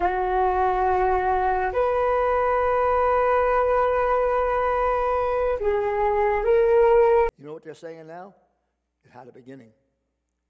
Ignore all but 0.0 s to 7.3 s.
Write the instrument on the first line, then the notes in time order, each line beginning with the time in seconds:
flute
0.00 F#4
1.73 B4
5.59 G#4
6.44 A#4